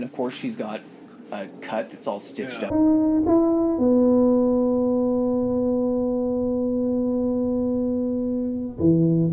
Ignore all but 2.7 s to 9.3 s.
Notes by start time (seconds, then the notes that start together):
2.70 D#4
3.26 E4
3.78 B3
8.78 E3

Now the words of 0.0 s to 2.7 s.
And of course, she's got a cut that's all stitched Yeah.